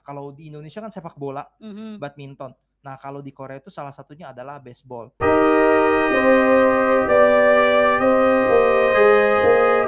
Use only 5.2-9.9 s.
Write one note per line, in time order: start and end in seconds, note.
5.20 6.12 D#4
5.20 8.93 G4
5.20 6.12 A#4
5.20 7.08 D#5
6.12 7.06 C4
6.12 7.08 C5
7.07 7.99 B3
7.07 7.99 D5
7.07 8.01 D5
7.99 8.46 C4
7.99 9.87 C5
7.99 9.87 D#5
8.48 8.93 A#3
8.93 9.40 G#3
8.93 9.87 G#4
9.42 9.87 A#3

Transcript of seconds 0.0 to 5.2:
Kalau di Indonesia kan sepak bola, Mhm, badminton. Nah, kalau di Korea itu salah satunya adalah baseball.